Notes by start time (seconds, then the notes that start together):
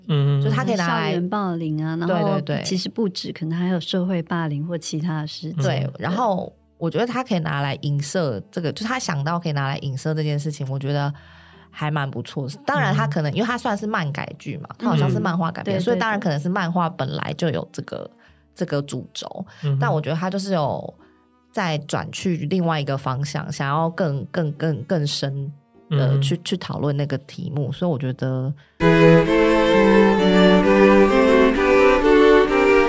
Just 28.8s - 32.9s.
28.80 E3 E4 G#4 B4
29.25 A3 A4 C5
29.72 G3
30.17 F#3 D4 D5
30.62 G3 G4 B4
31.08 A3 C4 C5
31.28 F#4
31.54 B3 D4 G4 B4
31.77 C4
32.02 D4 F#4 A4
32.47 C4 G4 A#4
32.69 A#3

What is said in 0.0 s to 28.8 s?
嗯，就他可以拿来校园暴凌啊，然后对对对，其实不止，可能还有社会霸凌或其他的事情。对，然后我觉得他可以拿来影射这个，就是他想到可以拿来影射这件事情，我觉得还蛮不错。当然，他可能因为他算是漫改剧嘛，他好像是漫画改编，嗯，所以当然可能是漫画本来就有这个这个主轴，嗯，但我觉得他就是有。再转去另外一个方向，想要更更更更深的去、嗯、去讨论那个题目，所以我觉得